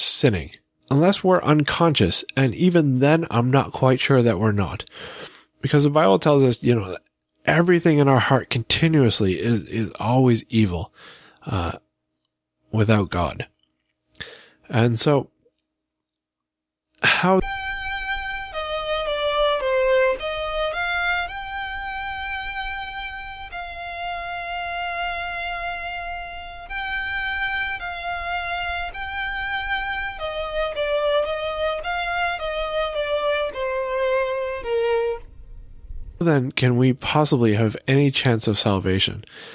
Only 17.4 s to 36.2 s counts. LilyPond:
\new Staff \with { instrumentName = "violin" } { \time 4/4 \tempo 4 = 108 g''2 dis''4 d''4 | c''4 dis''4 f''4 g''4~ | g''2. f''4~ | f''1~ |
f''8. g''2 f''4~ f''16~ | f''8. g''2~ g''16 dis''4 | d''4 dis''4 f''4 dis''4 | d''4 c''2 ais'4 | }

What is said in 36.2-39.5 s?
then can we possibly have any chance of salvation,